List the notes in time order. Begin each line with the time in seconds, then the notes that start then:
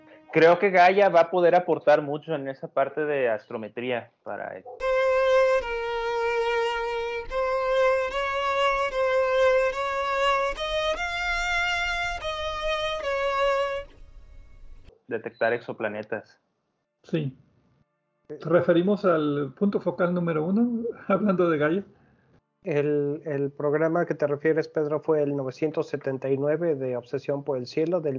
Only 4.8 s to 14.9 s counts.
4.80 C5
5.61 A#4
7.30 C5
8.10 C#5
8.91 C5
9.72 C#5
10.56 D#5
10.96 F5
12.21 D#5
13.02 C#5